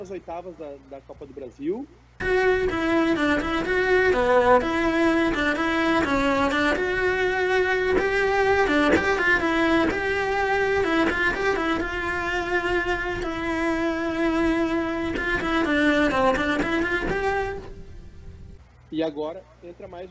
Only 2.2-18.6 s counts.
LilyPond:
\new Staff \with { instrumentName = "cello" } { \time 4/4 \tempo 4 = 125 fis'4 e'4 d'8 e'8 fis'4 | b4 e'4. d'8 e'4 | cis'4 d'8 fis'2~ fis'8 | g'4. d'8 g'8 f'8 e'4 |
g'2 e'8 f'8 g'8 e'8 | f'2. e'4~ | e'2. f'8 e'8 | d'4 c'8 d'8 e'8 f'8 g'4 | }